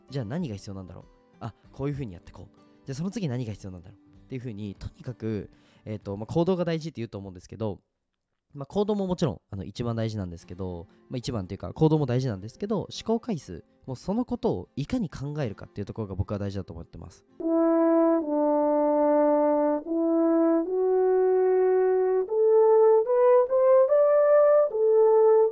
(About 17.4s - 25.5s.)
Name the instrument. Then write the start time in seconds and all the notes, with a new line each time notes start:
horn
17.40 E4
18.21 D4
19.85 E4
20.65 F#4
22.28 A4
23.05 B4
23.48 C5
23.88 D5
24.70 A4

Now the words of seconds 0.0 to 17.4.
じゃあ何が必要なんだろうあこういう風にやってこうじゃあその次何が必要なんだろうっていう風にとにかく、えーとまあ、行動が大事って言うと思うんですけどまあ、行動ももちろんあの一番大事なんですけど、まあ、一番っていうか行動も大事なんですけど思考回数もうそのことをいかに考えるかっていうところが僕は大事だと思ってます